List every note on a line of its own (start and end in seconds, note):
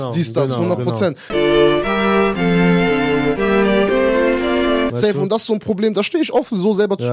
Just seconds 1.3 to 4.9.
1.30 1.83 D3
1.30 1.84 F4
1.30 1.81 A4
1.30 1.83 D5
1.82 2.35 G3
1.82 2.33 G4
1.82 2.33 A#4
1.82 2.34 E5
2.33 2.87 F3
2.33 3.36 C4
2.33 3.35 A4
2.33 3.37 F5
2.88 3.36 D3
3.35 3.87 G3
3.35 3.87 A#3
3.35 4.12 G4
3.35 3.64 E5
3.65 3.88 D5
3.88 4.38 A3
3.88 4.90 C4
3.88 4.40 C5
4.13 4.90 F4
4.38 4.64 A#3
4.38 4.90 D5
4.65 4.90 A3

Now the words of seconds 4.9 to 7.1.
Weißt Safe. du? Und das ist so ein Problem, da stehe ich offen so selber zu.